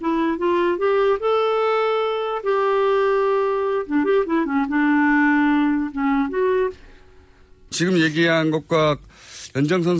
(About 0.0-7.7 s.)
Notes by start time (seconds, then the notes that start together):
0.00 E4
0.37 F4
0.78 G4
1.19 A4
2.43 G4
3.86 D4
4.04 G4
4.26 E4
4.45 C#4
4.68 D4
5.91 C#4
6.29 F#4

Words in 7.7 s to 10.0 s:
지금 얘기한 것과 연장선